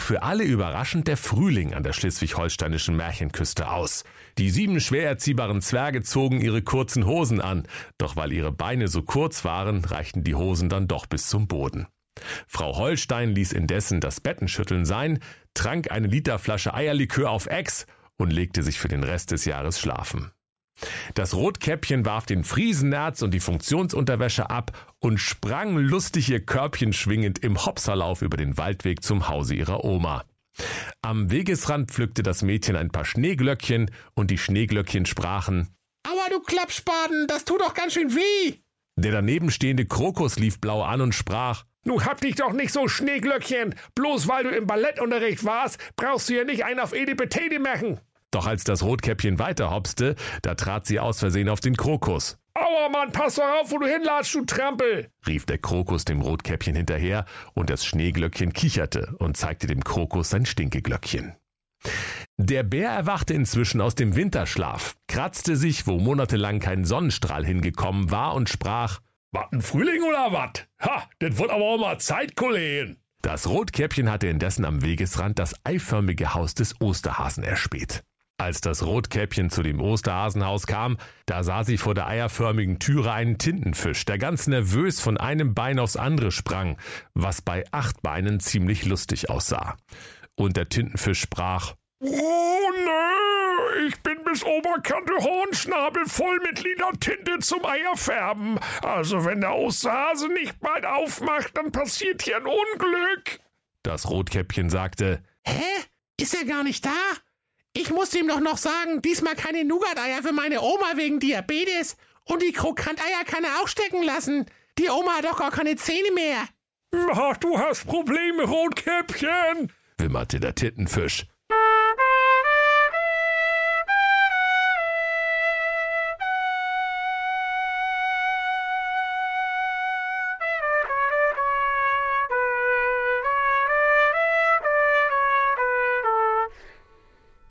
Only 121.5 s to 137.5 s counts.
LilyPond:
\new Staff \with { instrumentName = "trumpet" } { \time 4/4 \tempo 4 = 128 a'4 c''4 d''4 e''4~ | e''4 g''4 fis''4 e''4~ | e''2 fis''2~ | fis''1~ |
fis''2. e''8 d''8 | cis''8 d''8 cis''2 b'4~ | b'4 cis''4 d''4 e''4 | d''4 cis''4 b'4 a'4 | }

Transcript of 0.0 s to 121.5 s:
für alle überraschend der Frühling an der schleswig-holsteinischen Märchenküste aus. Die sieben schwer erziehbaren Zwerge zogen ihre kurzen Hosen an, doch weil ihre Beine so kurz waren, reichten die Hosen dann doch bis zum Boden. Frau Holstein ließ indessen das Bettenschütteln sein, trank eine Literflasche Eierlikör auf Ex und legte sich für den Rest des Jahres schlafen. Das Rotkäppchen warf den Friesenerz und die Funktionsunterwäsche ab und sprang lustig ihr Körbchen schwingend im Hopserlauf über den Waldweg zum Hause ihrer Oma. Am Wegesrand pflückte das Mädchen ein paar Schneeglöckchen und die Schneeglöckchen sprachen Aua, du Klappspaten, das tut doch ganz schön weh. Der daneben stehende Krokus lief blau an und sprach Nu hab dich doch nicht so Schneeglöckchen. Bloß weil du im Ballettunterricht warst, brauchst du ja nicht einen auf Edipetede machen. Doch als das Rotkäppchen weiterhopste, da trat sie aus Versehen auf den Krokus. Aua, Mann, pass doch auf, wo du hinlatschst, du Trampel. rief der Krokus dem Rotkäppchen hinterher, und das Schneeglöckchen kicherte und zeigte dem Krokus sein Stinkeglöckchen. Der Bär erwachte inzwischen aus dem Winterschlaf, kratzte sich, wo monatelang kein Sonnenstrahl hingekommen war, und sprach Wat, ein Frühling oder wat? Ha, das wird aber auch mal Zeit, Kollegen. Das Rotkäppchen hatte indessen am Wegesrand das eiförmige Haus des Osterhasen erspäht. Als das Rotkäppchen zu dem Osterhasenhaus kam, da sah sie vor der eierförmigen Türe einen Tintenfisch, der ganz nervös von einem Bein aufs andere sprang, was bei acht Beinen ziemlich lustig aussah. Und der Tintenfisch sprach, Oh nö, ich bin bis Oberkante Hornschnabel voll mit lila Tinte zum Eierfärben. Also wenn der Osterhase nicht bald aufmacht, dann passiert hier ein Unglück. Das Rotkäppchen sagte, Hä? Ist er gar nicht da? Ich musste ihm doch noch sagen, diesmal keine Nougat-Eier für meine Oma wegen Diabetes. Und die Krokanteier kann er auch stecken lassen. Die Oma hat doch gar keine Zähne mehr. Ach, du hast Probleme, Rotkäppchen. wimmerte der Tintenfisch.